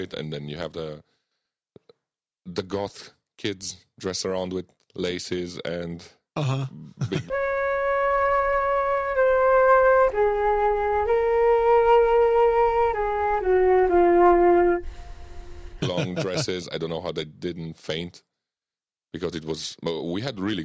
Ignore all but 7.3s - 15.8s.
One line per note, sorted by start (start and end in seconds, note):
7.30 9.16 C#5
9.16 10.10 C5
10.12 11.06 G#4
11.06 12.93 A#4
12.93 13.40 G#4
13.40 13.87 F#4
13.88 14.82 F4